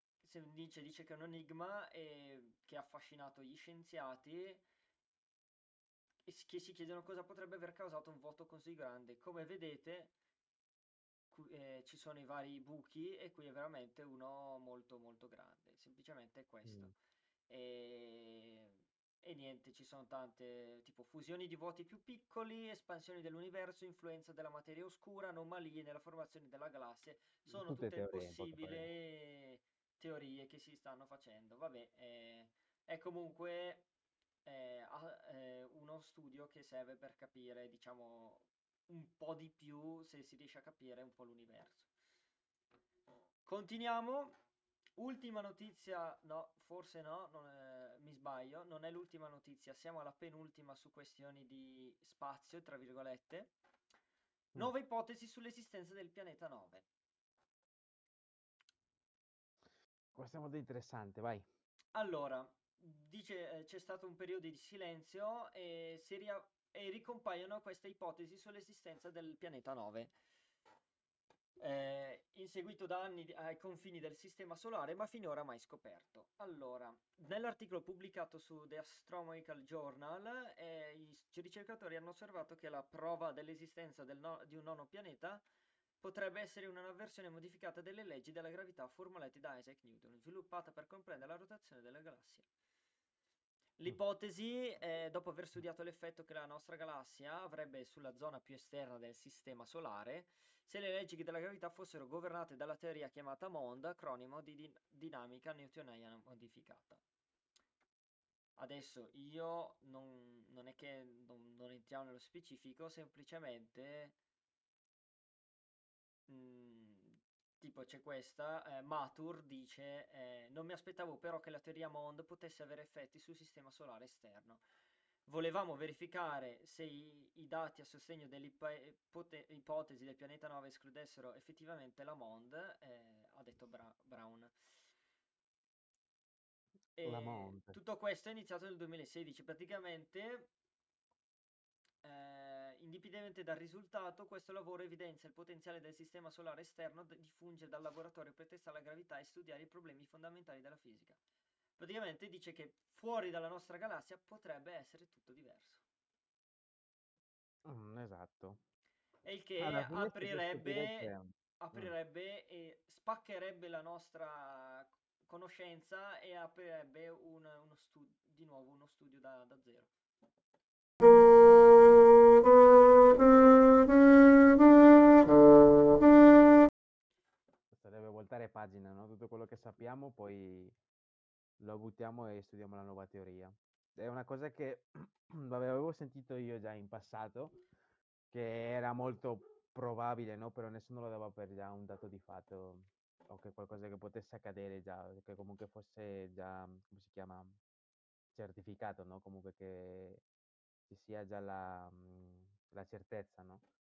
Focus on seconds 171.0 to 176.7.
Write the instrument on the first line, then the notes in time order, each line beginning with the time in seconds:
bassoon
171.00 A#3
172.43 B3
173.18 C4
173.86 C#4
174.57 D4
175.26 D3
176.00 D4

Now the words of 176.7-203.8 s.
Sarebbe voltare pagina, no? Tutto quello che sappiamo, poi lo buttiamo e studiamo la nuova teoria. È una cosa che vabbè, avevo sentito io già in passato, che era molto probabile, no? Però nessuno lo dava per già un dato di fatto, o che qualcosa che potesse accadere già, che comunque fosse già, come si chiama, certificato, no? Comunque che ci sia già la, mm, la certezza, no?